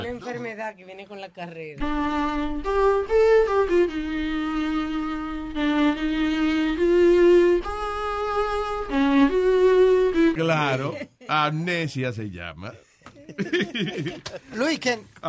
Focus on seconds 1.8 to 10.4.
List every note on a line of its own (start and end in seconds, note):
1.80 2.62 D4
2.64 3.06 G4
3.09 3.47 A4
3.47 3.68 G4
3.68 3.88 F4
3.88 5.55 D#4
5.55 5.96 D4
5.96 6.77 D#4
6.77 7.60 F4
7.64 8.89 G#4
8.89 9.29 C#4
9.29 10.12 F#4
10.14 10.35 E4